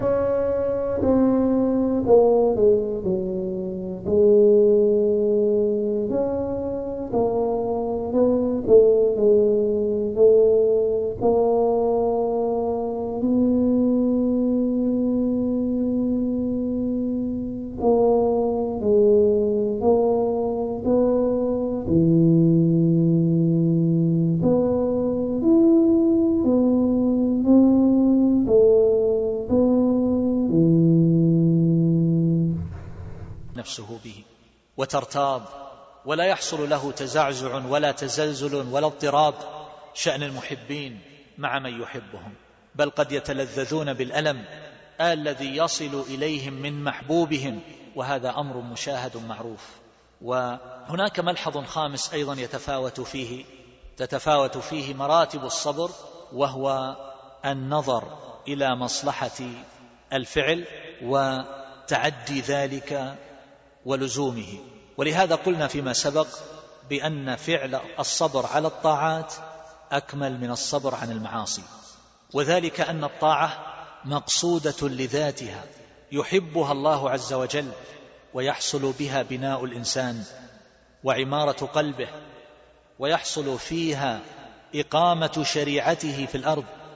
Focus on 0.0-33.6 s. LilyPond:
\new Staff \with { instrumentName = "tuba" } { \time 4/4 \tempo 4 = 59 cis'4 c'4 ais8 gis8 fis4 | gis2 cis'4 ais4 | b8 a8 gis4 a4 ais4~ | ais4 b2.~ |
b4. ais4 gis4 ais8~ | ais8 b4 e2~ e8 | b4 e'4 b4 c'4 | a4 b4 e2 | }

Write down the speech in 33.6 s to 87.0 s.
نفسه به وترتاض ولا يحصل له تزعزع ولا تزلزل ولا اضطراب شأن المحبين مع من يحبهم بل قد يتلذذون بالألم الذي يصل إليهم من محبوبهم وهذا أمر مشاهد معروف. وهناك ملحظ خامس أيضا يتفاوت فيه تتفاوت فيه مراتب الصبر وهو النظر إلى مصلحة الفعل تعدي ذلك ولزومه. ولهذا قلنا فيما سبق بأن فعل الصبر على الطاعات أكمل من الصبر عن المعاصي. وذلك أن الطاعة مقصودة لذاتها يحبها الله عز وجل ويحصل بها بناء الإنسان وعمارة قلبه ويحصل فيها إقامة شريعته في الأرض